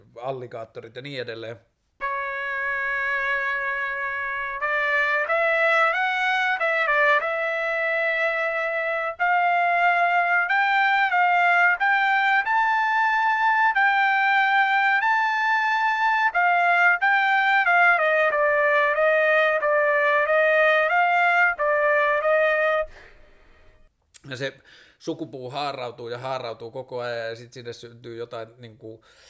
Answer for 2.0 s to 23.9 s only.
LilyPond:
\new Staff \with { instrumentName = "trumpet" } { \time 4/4 \tempo 4 = 92 cis''1 | d''4 e''4 fis''4 e''8 d''8 | e''2. f''4~ | f''4 g''4 f''4 g''4 |
a''2 g''2 | a''2 f''4 g''4 | f''8 dis''8 d''4 dis''4 d''4 | dis''4 f''4 d''4 dis''4 | }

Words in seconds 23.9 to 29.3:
Ja se sukupuu haarautuu ja haarautuu koko ajan ja sitten sinne syntyy jotain niin kuin,